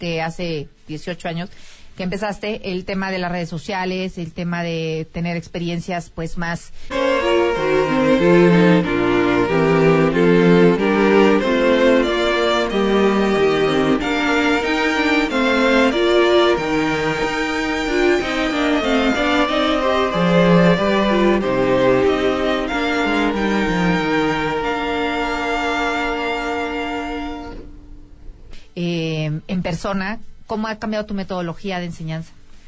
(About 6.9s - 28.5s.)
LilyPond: <<
  \new Staff \with { instrumentName = "violin" } { \time 4/4 \tempo 4 = 93 cis''4 c''2 ais'4~ | ais'4 a'4 ais'4 c''4 | d''4 dis''2 f''4 | g''4 f''4 d''4 g''4~ |
g''2~ g''8 f''4 dis''8~ | dis''8 d''2 c''4 dis''8~ | dis''8 f''4 g''2 f''8~ | f''1 | }
  \new Staff \with { instrumentName = "violin" } { \time 4/4 c''8 ais'4. a'4 f'4 | g'4 f'4 g'4 f'4~ | f'4 g'2 ais'4~ | ais'4 c''4 ais'2~ |
ais'4. dis''4. d''4 | c''4. b'4 g'4.~ | g'8 ais'2.~ ais'8~ | ais'1 | }
  \new Staff \with { instrumentName = "viola" } { \time 4/4 cis'8 f'8 fis'8 c'8 f'8 dis'8 d'4 | c'2 d'4 c'4 | ais2~ ais8 c'8 d'4 | dis'8 d'8 c'4 f'4 dis'4~ |
dis'4 f'8 dis'8 d'8 c'8 d'8 dis'8 | g'8 gis'4 g'8 f'8 dis'4.~ | dis'8 d'4 dis'2 d'8~ | d'1 | }
  \new Staff \with { instrumentName = "cello" } { \time 4/4 ais4 dis4 f4 ais,4 | e4 f4 g4 a4 | ais4 g4 dis4 ais4 | dis'4 a4 ais4 dis4 |
dis'4 d'8 c'8 ais8 a8 b8 c'8~ | c'8 f4 g4 c4 c'8~ | c'8 ais8 gis8 g8 f8 dis4 ais8~ | ais1 | }
>>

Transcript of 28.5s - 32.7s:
eh, en persona. ¿Cómo ha cambiado tu metodología de enseñanza?